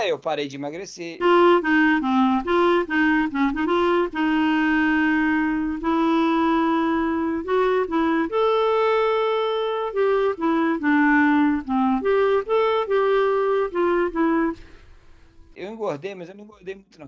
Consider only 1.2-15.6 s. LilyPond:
\new Staff \with { instrumentName = "clarinet" } { \time 4/4 \tempo 4 = 144 f'4 dis'4 c'4 f'4 | dis'4 cis'8 dis'8 f'4 dis'4~ | dis'2. e'4~ | e'2. fis'4 |
e'4 a'2.~ | a'4 g'4 e'4 d'4~ | d'4 c'4 g'4 a'4 | g'2 f'4 e'4 | }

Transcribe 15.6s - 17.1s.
Eu engordei, mas eu não engordei muito, não.